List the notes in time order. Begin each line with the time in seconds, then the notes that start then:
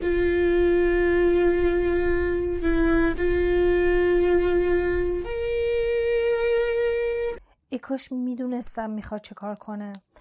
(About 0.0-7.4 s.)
0.01 F4
2.61 E4
3.17 F4
5.24 A#4